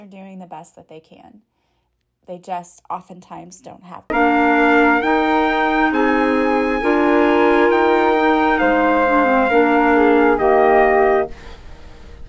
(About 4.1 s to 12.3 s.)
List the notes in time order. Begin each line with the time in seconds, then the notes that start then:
4.10 A#3 D4 A#4 F5
5.01 D#4 G5
5.91 C4 G#4 G#5
6.81 D4 F4 A#4
7.70 D#4 G5
8.15 D#4
8.58 G#3 C5 F5
9.06 D4
9.24 C4
9.49 A#3 D4 A#4
9.95 G#4
10.37 D#3 A#3 G4 D#5